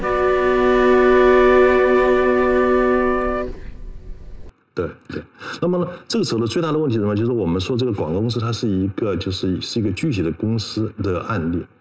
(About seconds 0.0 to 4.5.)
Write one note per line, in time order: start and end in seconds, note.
0.00 3.46 B3
0.00 3.50 B3
0.00 3.48 F#4
0.00 3.48 D5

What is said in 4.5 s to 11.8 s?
对对。那么呢，这个时候的最大的问题是什么？就是我们说这个广告公司它是一个就是是一个具体的公司的案例，